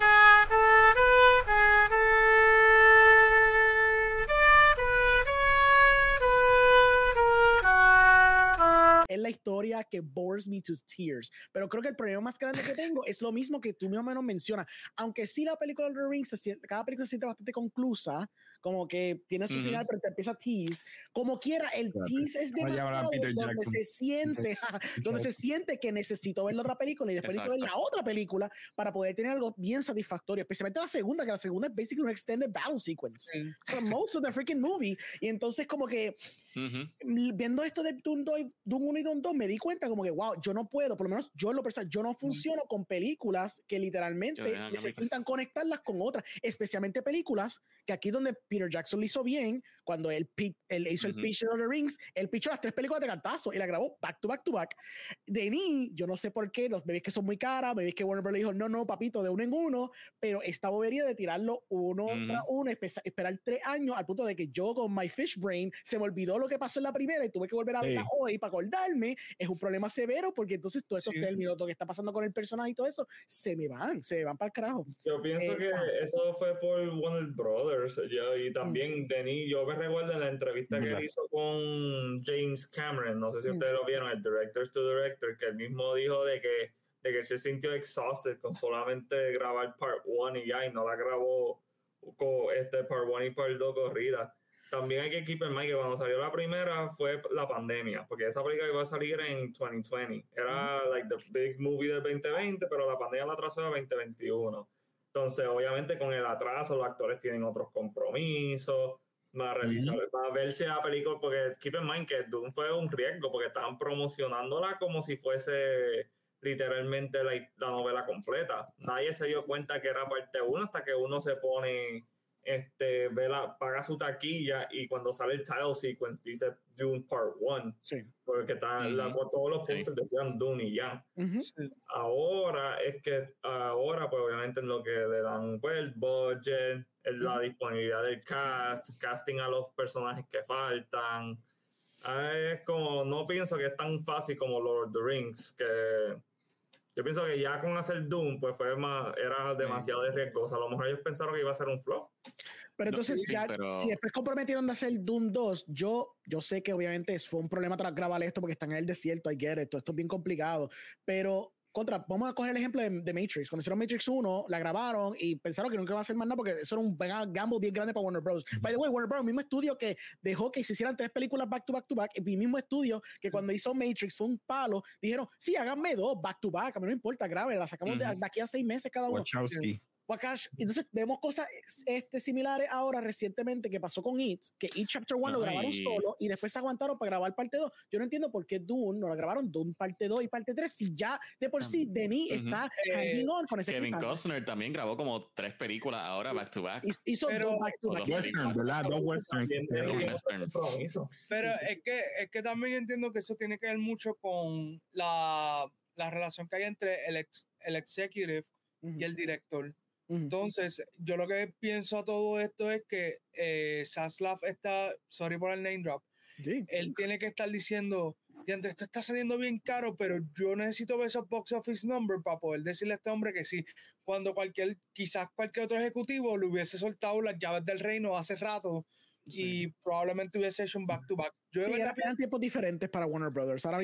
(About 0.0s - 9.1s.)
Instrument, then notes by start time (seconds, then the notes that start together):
oboe
0.00 G#4
0.50 A4
0.95 B4
1.46 G#4
1.90 A4
4.28 D5
4.77 B4
5.25 C#5
6.20 B4
7.15 A#4
7.62 F#4
8.57 E4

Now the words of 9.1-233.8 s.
Es la historia que bores me to tears. Pero creo que el problema más grande que tengo es lo mismo que tú más o menos mencionas. Aunque sí la película de The Rings, cada película se siente bastante conclusa, como que tiene su final, pero te empieza a tease. Como quiera, el tease es demasiado donde se siente, donde se siente que necesito ver la otra película y después necesito ver la otra película para poder tener algo bien satisfactorio. Especialmente la segunda, que la segunda es basically un extended battle sequence. Sí. most of the freaking movie. Y entonces como que Viendo esto de Doom, 1 y Doom 2, me di cuenta como que, wow, yo no puedo, por lo menos yo en lo personal, yo no funciono con películas que literalmente necesitan conectarlas con otras, especialmente películas que aquí donde Peter Jackson lo hizo bien, cuando él, él hizo el pitch de The Rings, él pichó las tres películas de cantazo y la grabó back to back to back. Denis, yo no sé por qué, los bebés que son muy caras, bebés que Warner Bros. dijo, no, no, papito, de uno en uno, pero esta bobería de tirarlo uno tras uno, esperar tres años al punto de que yo con My Fish Brain se me olvidó lo que pasó en la primera y tuve que volver a verla hoy para acordarme, es un problema severo porque entonces todos estos términos, lo que está pasando con el personaje y todo eso, se me van, se me van para el carajo. Yo pienso eh, que eso fue por Warner Brothers yo, y también mm. Denis, yo me recuerdo en la entrevista que él hizo con James Cameron, no sé si mm. ustedes lo vieron, el Director to Director, que él mismo dijo de que, de que se sintió exhausted con solamente grabar Part 1 y ya, y no la grabó con este Part 1 y Part 2 corrida también hay que keep en mind que cuando salió la primera fue la pandemia, porque esa película iba a salir en 2020. Era like the big movie del 2020, pero la pandemia la atrasó a 2021. Entonces, obviamente, con el atraso, los actores tienen otros compromisos. Más revisar, uh verse la película, porque keep in mind que Doom fue un riesgo, porque estaban promocionándola como si fuese literalmente la, la novela completa. Nadie se dio cuenta que era parte 1 hasta que uno se pone este, ve la, paga su taquilla y cuando sale el title sequence dice Dune Part 1. Sí. Porque está, la- todos los Sí. puntos decían Dune y ya. Ujú. Ahora es que, ahora pues obviamente en lo que le dan pues el budget, el- la disponibilidad del cast, casting a los personajes que faltan. Ah, Es como, no pienso que es tan fácil como Lord of the Rings, que yo pienso que ya con hacer Doom, pues fue más, era demasiado riesgoso. A lo mejor ellos pensaron que iba a ser un flop. Pero No, entonces, sí, ya, pero- si después comprometieron de hacer Doom 2, yo, yo sé que obviamente fue un problema tras grabar esto porque están en el desierto, I get it, todo esto es bien complicado, pero contra, vamos a coger el ejemplo de, de Matrix. Cuando hicieron Matrix 1, la grabaron y pensaron que nunca iba a hacer más nada porque eso era un gamble bien grande para Warner Bros. By the way, Warner Bros., mismo estudio que dejó que se hicieran tres películas back to back to back, el mismo estudio que cuando hizo Matrix fue un palo, dijeron, sí, háganme dos back to back, a mí no me importa, grabe, la sacamos de, aquí a seis meses cada uno. Wachowski. Wakash. Entonces vemos cosas este, similares ahora recientemente que pasó con It, que It Chapter 1 lo grabaron solo y después se aguantaron para grabar parte 2. Yo no entiendo por qué Dune no la grabaron Dune parte 2 y parte 3 si ya de por sí Denis Ujú. está Eh, hanging on con ese Kevin. Costner también grabó como tres películas ahora back to back. Hizo- dos back to back. dos Western, ¿verdad? Dos western. Western. Pero Sí, sí. Es, que, es que también entiendo que eso tiene que ver mucho con la, la relación que hay entre el, ex, el executive Ujú, y el director. Entonces, yo lo que pienso a todo esto es que eh, Zaslav está, sorry por el name drop, Sí. él tiene que estar diciendo, "Diantre, esto está saliendo bien caro, pero yo necesito ver esos box office numbers para poder decirle a este hombre que sí. Cuando cualquier, quizás cualquier otro ejecutivo le hubiese soltado las llaves del reino hace rato y probablemente hubiese hecho un back to back. Yo Sí, verdad eran, eran tiempos diferentes para Warner Brothers. Ahora Sí.